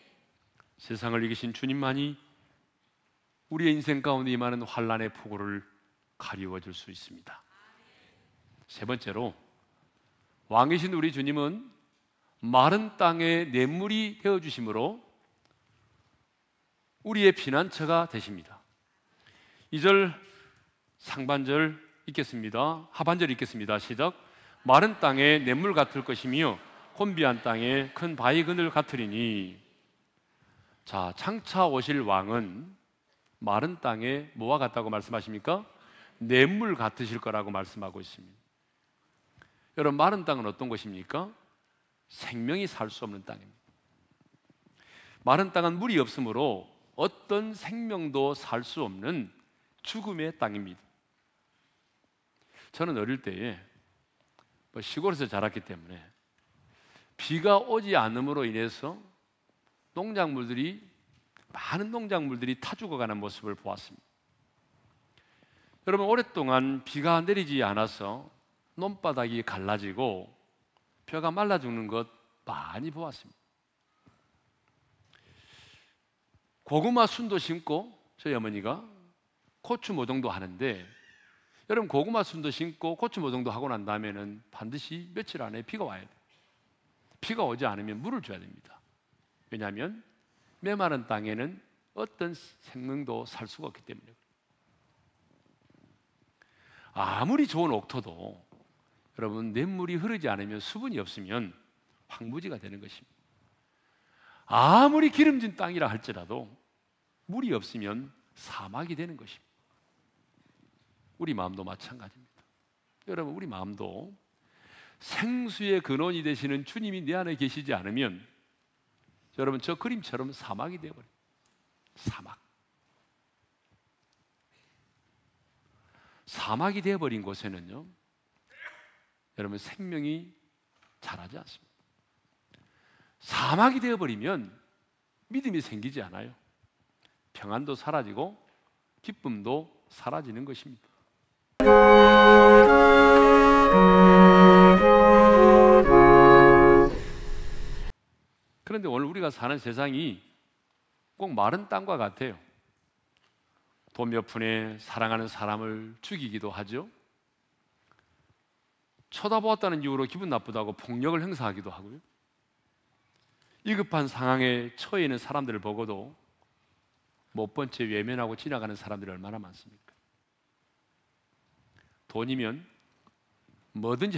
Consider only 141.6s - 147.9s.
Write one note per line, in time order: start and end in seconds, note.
141.60 142.65 G#3
141.60 143.69 G#4
141.60 142.67 C5
141.60 142.66 F#5
142.65 143.71 C#4
142.65 144.78 C#5
142.65 143.19 F5
143.21 145.83 D#5
143.69 144.77 F#3
143.69 144.74 A#4
144.77 145.84 G#3
144.77 145.30 G#4
144.77 145.83 C5
145.32 145.84 F#4
145.83 146.89 C#3
145.83 146.90 F4
145.83 146.89 G#4
145.83 146.88 C#5